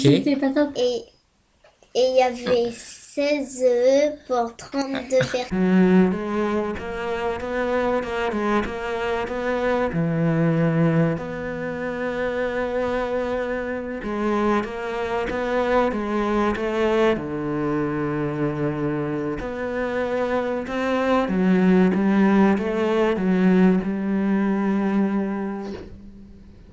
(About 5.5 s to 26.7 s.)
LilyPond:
\new Staff \with { instrumentName = "cello" } { \time 4/4 \tempo 4 = 95 fis4 gis4 ais4 b4 | ais8 gis8 ais4 b4 e4~ | e4 b2.~ | b4. gis4 ais4 b8~ |
b8 gis4 a4 d4.~ | d2 b2 | c'4 fis4 g4 a4 | fis4 g2. | }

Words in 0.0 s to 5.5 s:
C'était pas top. Et et il y avait 16 œufs pour 32 personnes.